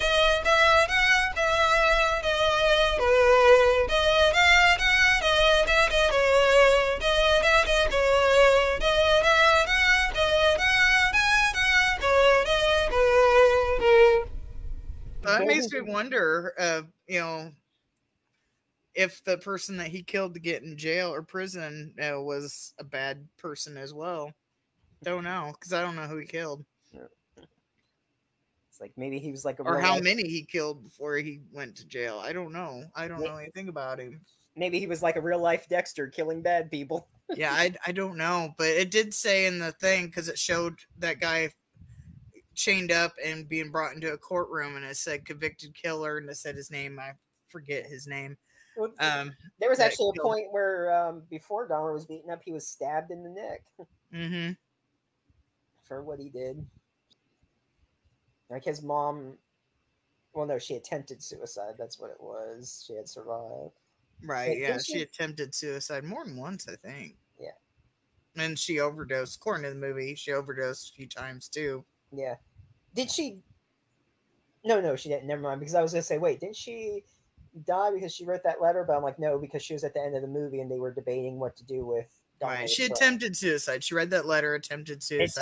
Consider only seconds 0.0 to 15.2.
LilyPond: \new Staff \with { instrumentName = "violin" } { \time 4/4 \tempo 4 = 135 dis''4 e''4 fis''4 e''4~ | e''4 dis''4.~ dis''16 b'4~ b'16~ | b'8. dis''4 f''4 fis''4 dis''16~ | dis''8. e''8 dis''8 cis''2 dis''16~ |
dis''8. e''8 dis''8 cis''2 dis''16~ | dis''8. e''4 fis''4 dis''4 fis''16~ | fis''4 gis''4 fis''4 cis''4 | dis''4 b'2 ais'4 | }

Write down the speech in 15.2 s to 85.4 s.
So that makes me wonder, uh, you know, if the person that he killed to get in jail or prison uh, was a bad person as well. Don't know because I don't know who he killed It's like maybe he was like a or how life- many he killed before he went to jail. I don't know. I don't Yeah. know anything about him. maybe he was like a real life Dexter killing bad people. Yeah, I, I don't know, but it did say in the thing because it showed that guy chained up and being brought into a courtroom, and it said convicted killer, and it said his name. I forget his name. Um, there was actually a killed- point where um, before Dahmer was beaten up, he was stabbed in the neck hmm for what he did. Like his mom, well, no, she attempted suicide. That's what it was. She had survived. Right. Wait, Yeah. She she- attempted suicide more than once, I think. Yeah. And she overdosed. According to the movie, she overdosed a few times too. Yeah. Did she? No, no, she didn't. Never mind. Because I was gonna say, wait, didn't she die because she wrote that letter? But I'm like, no, because she was at the end of the movie and they were debating what to do with. Right. She brain. attempted suicide. She read that letter, attempted suicide.